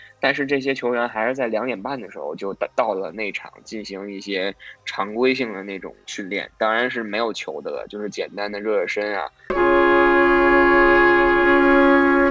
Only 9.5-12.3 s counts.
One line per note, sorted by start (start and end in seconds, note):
9.50 11.39 C#3
9.50 12.31 F4
9.50 12.31 G#4
9.50 12.31 C#5
11.39 12.31 C#4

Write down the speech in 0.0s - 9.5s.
但是这些球员还是在两点半的时候就到了内场进行一些常规性的那种训练，当然是没有球的了，就是简单的热热身啊，